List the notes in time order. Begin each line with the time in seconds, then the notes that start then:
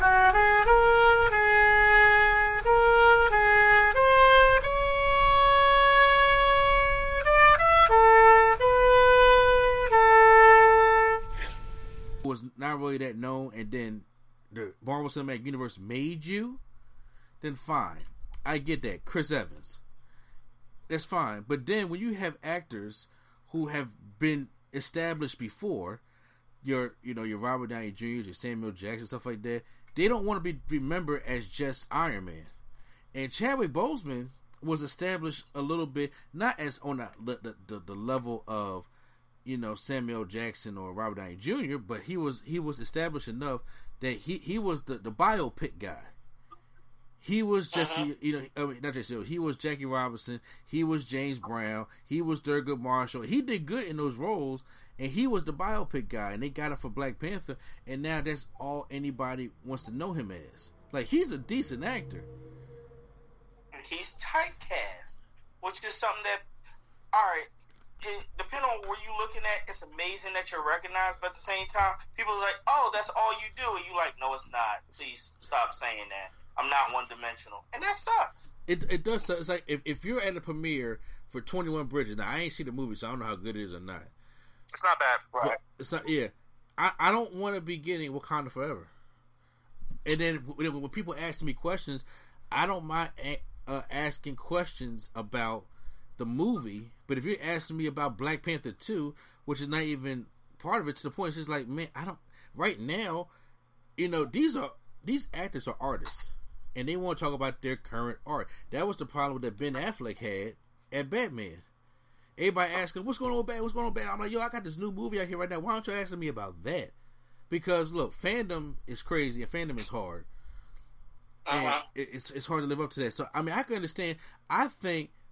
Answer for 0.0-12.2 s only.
0.00 F#4
0.33 G#4
0.65 A#4
1.30 G#4
2.64 A#4
3.30 G#4
3.94 C5
4.62 C#5
7.24 D5
7.58 E5
7.89 A4
8.60 B4
9.90 A4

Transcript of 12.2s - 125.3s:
was not really that known, and then the Marvel Cinematic Universe made you, then fine, I get that. Chris Evans, that's fine. But then when you have actors who have been established before, your you know your Robert Downey Jr., your Samuel Jackson, stuff like that. They don't want to be remembered as just Iron Man. And Chadwick Boseman was established a little bit, not as on the the, the, the level of you know Samuel Jackson or Robert Downey Jr., but he was he was established enough that he he was the the biopic guy. He was Jesse, uh-huh. you know, I mean, not Jesse. He was Jackie Robinson. He was James Brown. He was Thurgood Marshall. He did good in those roles, and he was the biopic guy. And they got it for Black Panther, and now that's all anybody wants to know him as. Like he's a decent actor. He's typecast, which is something that, all right, it, depending on where you're looking at, it's amazing that you're recognized, but at the same time, people are like, oh, that's all you do. And you like, no, it's not. Please stop saying that. I'm not one dimensional. And that sucks. It it does. suck. It's like if, if you're at a premiere for Twenty One Bridges. Now I ain't seen the movie, so I don't know how good it is or not. It's not bad. But it's not. Yeah, I, I don't want to be getting Wakanda Forever. And then when, when people ask me questions, I don't mind a, uh, asking questions about the movie. But if you're asking me about Black Panther two, which is not even part of it, to the point it's just like, man, I don't. Right now, you know, these are these actors are artists, and they want to talk about their current art. That was the problem that Ben Affleck had at Batman. Everybody asking, "What's going on, with Batman? What's going on, with Batman?" I'm like, "Yo, I got this new movie out here right now. Why aren't you asking me about that?" Because look, fandom is crazy and fandom is hard, Uh-huh. it- it's it's hard to live up to that. So I mean, I can understand. I think